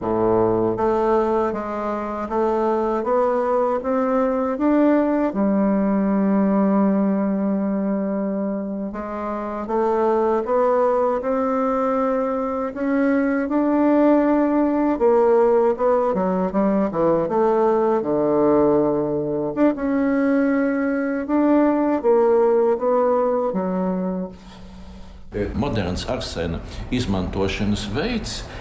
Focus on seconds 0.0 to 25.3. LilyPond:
\new Staff \with { instrumentName = "bassoon" } { \time 4/4 \tempo 4 = 79 a,4 a4 gis4 a4 | b4 c'4 d'4 g4~ | g2.~ g8. gis16~ | gis8. a4 b4 c'4~ c'16~ |
c'8. cis'4 d'2 ais16~ | ais8. b8 fis8 g8 e8 a4 d16~ | d4.~ d16 d'16 cis'2 | d'4 ais4 b4 fis4 | }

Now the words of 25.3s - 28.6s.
Moderns arsēna izmantošanas veids.